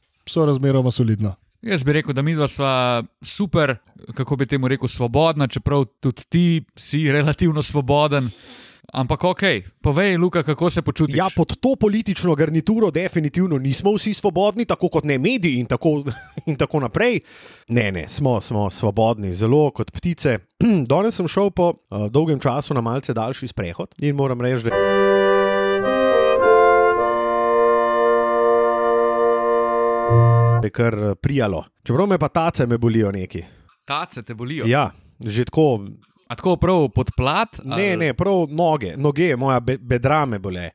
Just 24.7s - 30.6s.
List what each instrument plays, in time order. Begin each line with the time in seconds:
24.70 tuba G3, trombone G4, horn B4, clarinet D5
25.81 tuba C4, horn C5, clarinet D#5
26.11 tuba A#3
26.39 tuba A3, trombone F4, clarinet F5
26.95 tuba A#3, horn A#4, clarinet D5
30.08 tuba A#2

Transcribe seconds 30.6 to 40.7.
je kar eh, prijalo. Čeprav me pa tace me bolijo neki. Tace te bolijo. Ja, že tako. A tako prav pod plat? Ne, ne, prav noge, noge, moja be, bedra me bole.